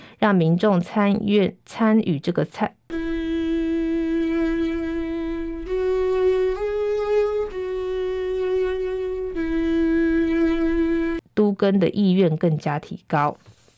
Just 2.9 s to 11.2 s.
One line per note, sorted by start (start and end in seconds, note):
2.90 5.66 E4
5.66 6.55 F#4
6.55 7.48 G#4
7.51 9.34 F#4
9.34 11.19 E4